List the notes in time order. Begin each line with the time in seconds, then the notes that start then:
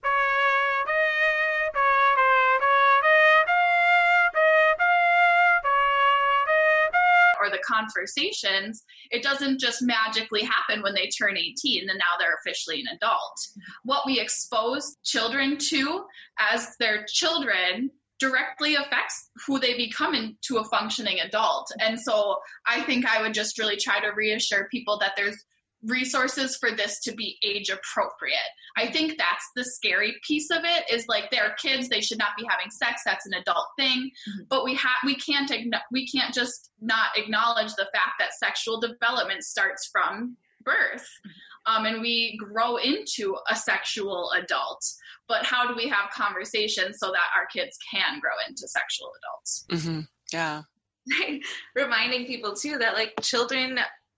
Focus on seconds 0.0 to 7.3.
0.03 C#5
0.86 D#5
1.74 C#5
2.16 C5
2.60 C#5
3.02 D#5
3.46 F5
4.34 D#5
4.78 F5
5.63 C#5
6.46 D#5
6.93 F5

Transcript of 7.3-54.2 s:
or the conversations, it doesn't just magically happen when they turn 18 and now they're officially an adult. What we expose children to as their children directly affects who they become into a functioning adult. And so I think I would just really try to reassure people that there's resources for this to be age appropriate. I think that's the scary piece of it is like they're kids, they should not be having sex, that's an adult thing. Mm-hmm. But we have we can't we can't just not acknowledge the fact that sexual development starts from birth. Mm-hmm. Um, and we grow into a sexual adult but how do we have conversations so that our kids can grow into sexual adults mm-hmm. yeah reminding people too that like children